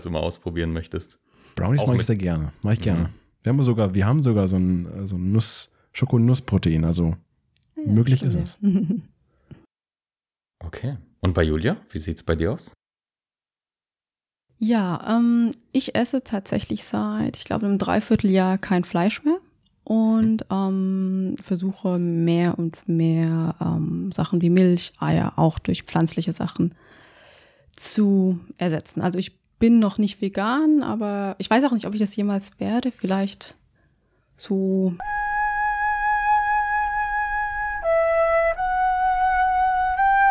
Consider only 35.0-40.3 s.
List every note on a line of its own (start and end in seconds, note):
35.00 37.82 G#5
37.82 38.53 E5
38.55 39.96 F#5
39.96 40.31 G5